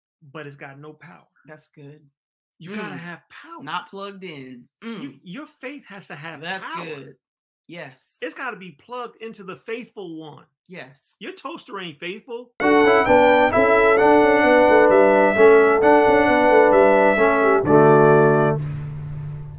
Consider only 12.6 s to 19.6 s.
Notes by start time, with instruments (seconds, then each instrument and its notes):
12.60 tuba D4, trombone F#4, horn A4, trumpet F#5
12.84 tuba C#4, trombone E4
13.05 tuba B3, trombone D4, horn B4, trumpet G5
13.51 tuba C#4, trombone E4, horn A4, trumpet E5
13.97 trombone D4, tuba D4, trumpet F#5
14.21 tuba C#4
14.43 tuba B3, horn B4
14.69 tuba A3
14.89 tuba G3, trumpet E5
15.35 tuba A3, trombone C#4, horn A4
15.81 tuba D4, trombone D4, trumpet F#5
16.07 tuba C#4
16.26 tuba B3, horn B4
16.49 tuba A3
16.71 tuba G3, trumpet E5
17.16 tuba A3, trombone C#4, horn A4
17.42 horn G4
17.63 tuba D3, trombone A3, horn F#4, trumpet D5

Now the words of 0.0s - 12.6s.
but it's got no power. That's good. You gotta Mm. have power. Not plugged in. Mm, You- your faith has to have that's power. good. Yes. It's got to be plugged into the faithful one. yes. Your toaster ain't faithful